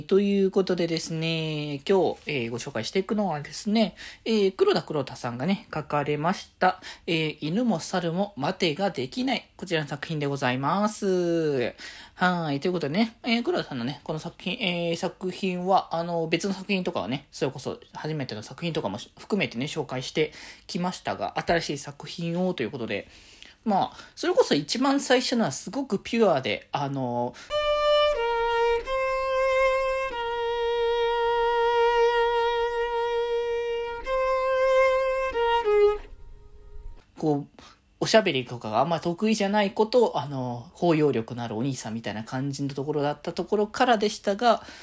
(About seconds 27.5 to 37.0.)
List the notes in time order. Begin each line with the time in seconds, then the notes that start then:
27.50 D5
28.15 A#4
28.85 C5
30.11 A#4
34.05 C5
35.32 A#4
35.64 G#4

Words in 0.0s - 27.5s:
ということでですね、今日、えーご紹介していくのはですね、えー黒田黒田さんがね、書かれました、えー犬も猿も待てができない。こちらの作品でございます。はい。ということでね、えー黒田さんのね、この作品、えー作品は、あの、別の作品とかはね、それこそ初めての作品とかも含めてね、紹介してきましたが、新しい作品をということで、まあ、それこそ一番最初のはすごくピュアで、あの、